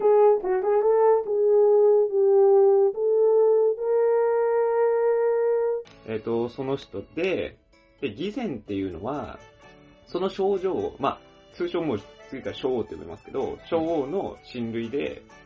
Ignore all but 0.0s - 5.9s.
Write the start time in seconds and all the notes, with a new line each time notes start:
0.00 G#4
0.43 F#4
0.62 G#4
0.82 A4
1.25 G#4
2.09 G4
2.94 A4
3.77 A#4